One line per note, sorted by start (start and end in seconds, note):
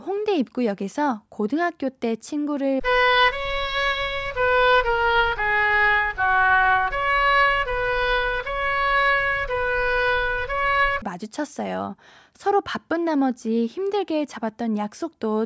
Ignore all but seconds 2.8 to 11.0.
2.83 3.31 B4
3.31 4.34 C#5
4.35 4.84 B4
4.84 5.35 A#4
5.36 6.13 G#4
6.17 6.91 F#4
6.91 7.66 C#5
7.66 8.43 B4
8.45 9.47 C#5
9.48 10.48 B4
10.48 10.99 C#5